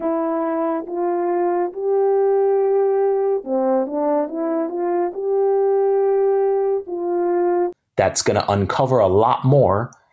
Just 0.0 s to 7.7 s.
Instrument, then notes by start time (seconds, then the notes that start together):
horn
0.00 E4
0.86 F4
1.73 G4
3.44 C4
3.86 D4
4.27 E4
4.69 F4
5.13 G4
6.86 F4